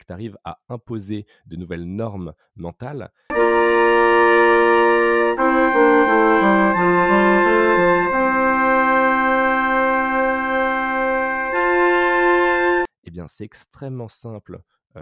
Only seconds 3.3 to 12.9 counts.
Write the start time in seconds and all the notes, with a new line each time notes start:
3.30 A#3 D5 A#5
3.36 F4
5.36 C4 E4 C5 G5
5.73 A#3 D4
6.06 A3 E4
6.40 G3
6.73 F3 F4 A5
7.07 G3
7.44 A3
7.76 F3
8.10 C4 E4 G5
11.51 F4 A5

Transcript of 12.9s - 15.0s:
Eh bien, c'est extrêmement simple